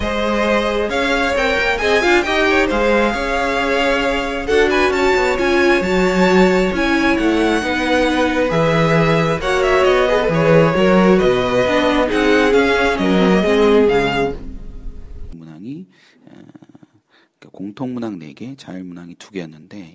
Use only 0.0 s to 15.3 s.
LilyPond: <<
  \new Staff \with { instrumentName = "violin" } { \time 4/4 \tempo 4 = 134 dis''2 f''4 g''4 | gis''4 g''4 f''2~ | f''2 fis''8 gis''8 a''4 | gis''4 a''2 gis''4 |
fis''2. e''4~ | e''4 fis''8 e''8 dis''4 cis''4~ | cis''4 dis''2 fis''4 | f''4 dis''2 f''4 | }
  \new Staff \with { instrumentName = "violin" } { \time 4/4 c''2 cis''2 | dis''8 f''8 dis''8 cis''8 c''4 cis''4~ | cis''2 a'8 b'8 cis''4~ | cis''1~ |
cis''4 b'2.~ | b'4 cis''4. b'4. | ais'4 b'2 gis'4~ | gis'4 ais'4 gis'2 | }
  \new Staff \with { instrumentName = "viola" } { \time 4/4 gis'2. ais'4 | gis'8 f'8 g'4 gis'2~ | gis'2 fis'2 | f'4 fis'2 e'4~ |
e'4 dis'2 gis'4~ | gis'4 fis'4. gis'16 a'16 gis'4 | fis'2 d'4 dis'4 | cis'4. c'16 ais16 c'4 gis4 | }
  \new Staff \with { instrumentName = "cello" } { \time 4/4 gis2 cis'4 c'8 ais8 | c'8 d'8 dis'4 gis4 cis'4~ | cis'2 d'4 cis'8 b8 | cis'4 fis2 cis'4 |
a4 b2 e4~ | e4 ais4 b4 e4 | fis4 b,4 b4 c'4 | cis'4 fis4 gis4 cis4 | }
>>